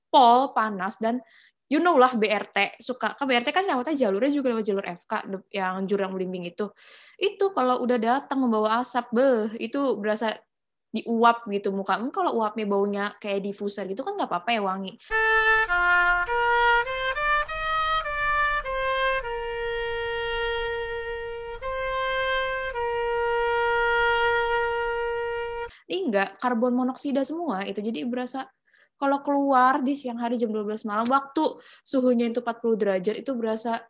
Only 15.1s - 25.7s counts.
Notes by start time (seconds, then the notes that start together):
15.10 A4
15.67 F4
16.27 A#4
16.85 C5
17.14 D5
17.48 D#5
18.04 D5
18.63 C5
19.23 A#4
21.61 C5
22.73 A#4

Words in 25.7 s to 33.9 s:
Ini enggak karbon monoksida semua itu jadi berasa kalau keluar di siang hari jam 12 malam waktu suhunya itu 40 derajat itu berasa